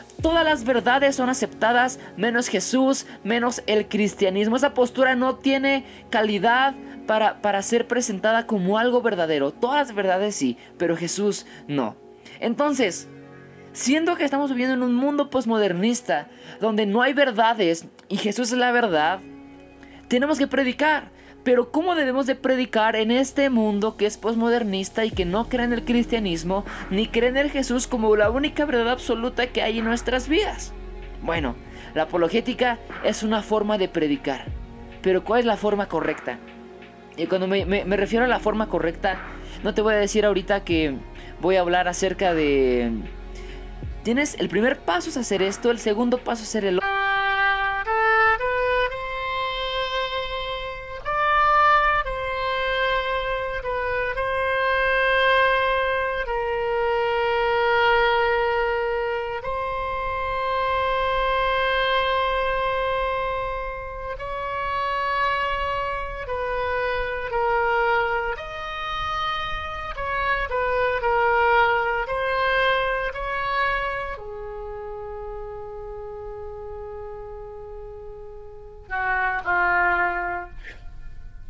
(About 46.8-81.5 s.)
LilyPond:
\new Staff \with { instrumentName = "oboe" } { \time 4/4 \tempo 4 = 57 g'4 a'8 b'8 c''2 | d''4 c''4. b'8 c''4~ | c''4 ais'2. | c''1~ |
c''8 cis''2 b'4 ais'8~ | ais'8 dis''4. cis''8 b'8 ais'4 | c''4 cis''4 gis'2~ | gis'2~ gis'8 fis'8 f'4 | }